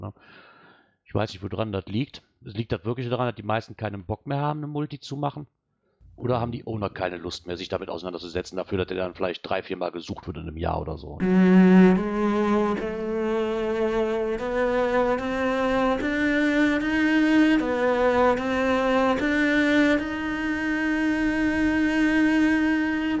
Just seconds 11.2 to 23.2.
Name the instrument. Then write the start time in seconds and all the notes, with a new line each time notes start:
cello
11.20 F#3
11.96 G#3
12.80 A3
14.39 B3
15.19 C4
16.00 D4
16.80 D#4
17.60 B3
18.37 C4
19.20 D4
19.99 D#4